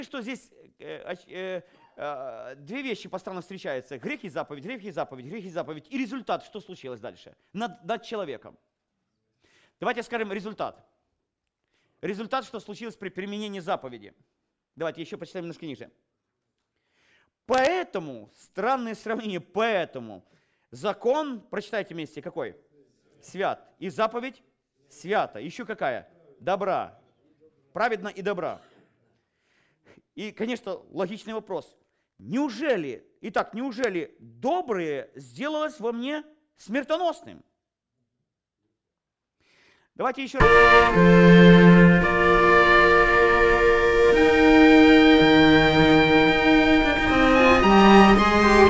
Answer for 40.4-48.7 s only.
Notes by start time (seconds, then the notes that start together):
40.40 A#3 F4 A#4 D5
40.90 F3 A4 C5
42.01 A#3 A#4 D5
44.12 D#4 G5
45.20 D#3
46.28 D#4
46.83 D4
46.99 D#4
47.06 C4 D#5
47.34 F4 G#5
47.62 G3 G4 A#5
48.17 G#3 G#4 C6
48.42 G4